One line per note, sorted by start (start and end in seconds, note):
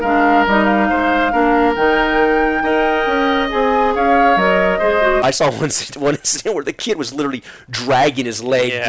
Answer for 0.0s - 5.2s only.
0.00 0.46 G#3
0.00 0.47 D4
0.00 0.87 A#4
0.00 0.44 F5
0.46 0.90 G3
0.46 1.31 D#4
0.46 0.64 D#5
0.64 1.73 F5
0.89 1.32 G#3
0.89 1.32 C5
1.31 1.76 A#3
1.31 1.74 D4
1.31 2.62 A#4
1.74 2.61 D#3
1.74 2.62 D#4
1.74 3.48 G5
2.61 3.05 D#4
2.61 3.49 A#4
2.61 3.94 D#5
3.06 3.49 C#4
3.49 3.95 C4
3.49 4.36 G#4
3.49 3.94 G#5
3.95 4.36 C#4
3.95 4.78 C#5
3.95 4.37 F5
4.36 4.79 F#3
4.36 4.81 A#4
4.36 5.22 D#5
4.78 5.22 G#3
4.78 5.01 G#4
4.78 5.22 C5
5.01 5.22 F#4